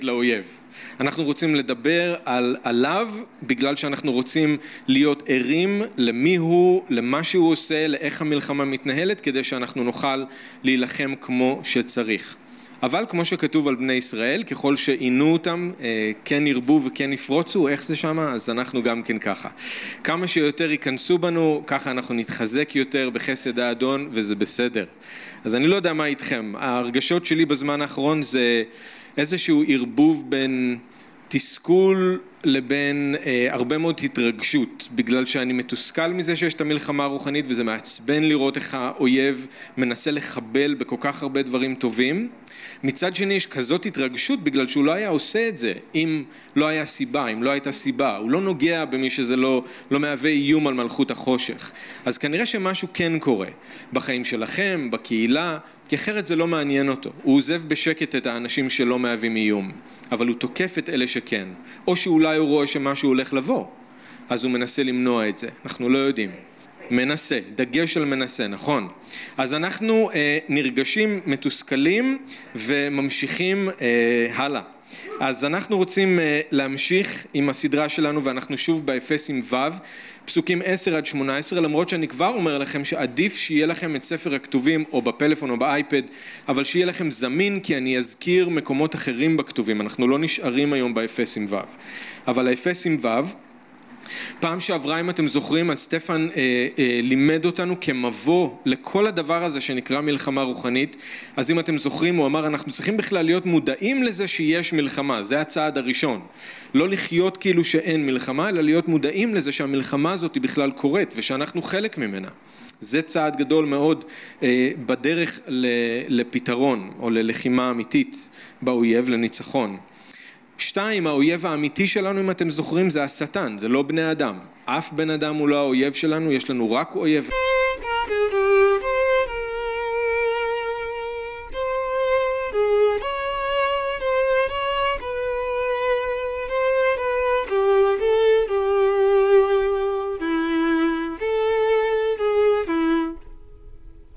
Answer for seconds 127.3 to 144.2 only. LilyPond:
\new Staff \with { instrumentName = "violin" } { \time 4/4 \tempo 4 = 121 c''4 ais'8 gis'8 g'4 c''4 | ais'1~ | ais'8 c''2 gis'4 cis''8~ | cis''4. c''4 cis''4 b'8~ |
b'2~ b'8 c''4 b'8~ | b'8 g'4 a'4 g'4.~ | g'2 e'2 | a'2 gis'4 e'4 | }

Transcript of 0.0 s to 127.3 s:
לאויב. אנחנו רוצים לדבר על, עליו בגלל שאנחנו רוצים להיות ערים למי הוא, למה שהוא עושה, לאיך המלחמה מתנהלת, כדי שאנחנו נוכל להילחם כמו שצריך. אבל כמו שכתוב על בני ישראל, ככל שעינו אותם, אה, כן ירבו וכן יפרוצו, איך זה שמה? אז אנחנו גם כן ככה. כמה שיותר ייכנסו בנו, ככה אנחנו נתחזק יותר בחסד האדון, וזה בסדר. אז אני לא יודע מה איתכם, ההרגשות שלי בזמן האחרון זה איזשהו ערבוב בין תסכול לבין אה, הרבה מאוד התרגשות, בגלל שאני מתוסכל מזה שיש את המלחמה הרוחנית וזה מעצבן לראות איך האויב מנסה לחבל בכל כך הרבה דברים טובים. מצד שני יש כזאת התרגשות בגלל שהוא לא היה עושה את זה אם לא היה סיבה, אם לא הייתה סיבה. הוא לא נוגע במי שזה לא, לא מהווה איום על מלכות החושך. אז כנראה שמשהו כן קורה בחיים שלכם, בקהילה, כי אחרת זה לא מעניין אותו. הוא עוזב בשקט את האנשים שלא מהווים איום, אבל הוא תוקף את אלה שכן. או שאולי הוא רואה שמשהו הולך לבוא, אז הוא מנסה למנוע את זה. אנחנו לא יודעים. מנסה, דגש על מנסה, נכון. אז אנחנו אה, נרגשים, מתוסכלים וממשיכים אה, הלאה. אז אנחנו רוצים אה, להמשיך עם הסדרה שלנו ואנחנו שוב באפסים ו', פסוקים 10 עד 18, למרות שאני כבר אומר לכם שעדיף שיהיה לכם את ספר הכתובים או בפלאפון או באייפד, אבל שיהיה לכם זמין כי אני אזכיר מקומות אחרים בכתובים, אנחנו לא נשארים היום באפסים ו', אבל האפסים ו' פעם שעברה אם אתם זוכרים אז סטפן אה, אה, לימד אותנו כמבוא לכל הדבר הזה שנקרא מלחמה רוחנית. אז אם אתם זוכרים הוא אמר אנחנו צריכים בכלל להיות מודעים לזה שיש מלחמה. זה הצעד הראשון. לא לחיות כאילו שאין מלחמה אלא להיות מודעים לזה שהמלחמה הזאת היא בכלל קורית ושאנחנו חלק ממנה. זה צעד גדול מאוד אה, בדרך לפתרון או ללחימה אמיתית באויב לניצחון שתיים, האויב האמיתי שלנו, אם אתם זוכרים, זה השטן, זה לא בני אדם. אף בן אדם הוא לא האויב שלנו, יש לנו רק אויב